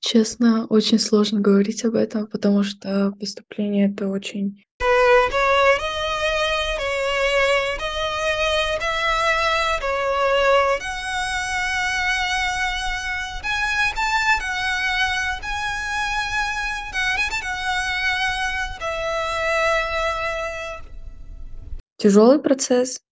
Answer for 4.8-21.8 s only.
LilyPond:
\new Staff \with { instrumentName = "violin" } { \time 4/4 \tempo 4 = 120 b'4 cis''4 dis''2 | cis''2 dis''2 | e''2 cis''2 | fis''1~ |
fis''4~ fis''16 gis''4 a''4 fis''8.~ | fis''4~ fis''16 gis''2~ gis''8.~ | gis''16 fis''8 gis''16 a''16 fis''2~ fis''8. | e''1 | }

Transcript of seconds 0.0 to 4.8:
Честно, очень сложно говорить об этом, потому что поступление это очень